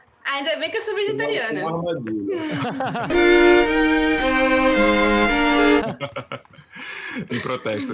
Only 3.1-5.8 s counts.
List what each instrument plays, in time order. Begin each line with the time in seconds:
3.10 cello D4, viola F4, violin A#4 F5
3.65 viola D#4, cello D#4, violin G5
4.20 cello C4, violin C5
4.73 cello G#3, violin F5
5.27 cello A#3, viola D4, violin A#4
5.56 violin G#4